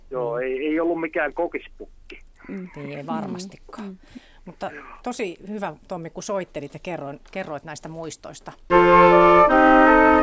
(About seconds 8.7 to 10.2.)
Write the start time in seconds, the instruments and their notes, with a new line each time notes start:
8.70 bassoon F3, clarinet F4, flute A4 C5
9.10 flute D5
9.46 bassoon C4, clarinet D#4, flute G4 D#5
9.85 flute A4